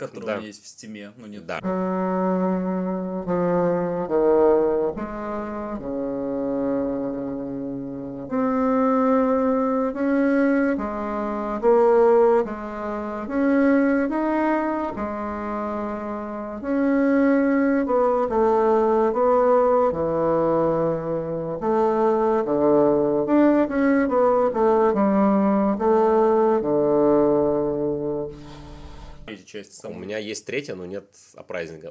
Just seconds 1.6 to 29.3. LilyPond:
\new Staff \with { instrumentName = "bassoon" } { \time 4/4 \tempo 4 = 72 fis2 f4 dis4 | gis4 cis2. | c'2 cis'4 gis4 | ais4 gis4 cis'4 dis'4 |
gis2 cis'4. b8 | a4 b4 e2 | a4 d4 d'8 cis'8 b8 a8 | g4 a4 d2 | }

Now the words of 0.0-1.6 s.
Который да. у меня есть в стиме, но нет да.